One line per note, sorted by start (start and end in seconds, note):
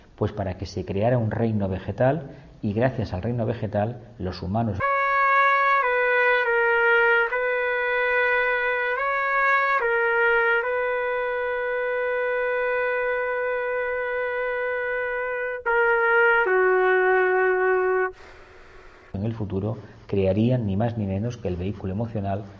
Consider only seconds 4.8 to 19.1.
4.80 5.82 C#5
5.82 6.45 B4
6.45 7.28 A#4
7.30 8.97 B4
8.97 9.80 C#5
9.80 10.63 A#4
10.63 15.63 B4
15.66 16.46 A#4
16.46 18.13 F#4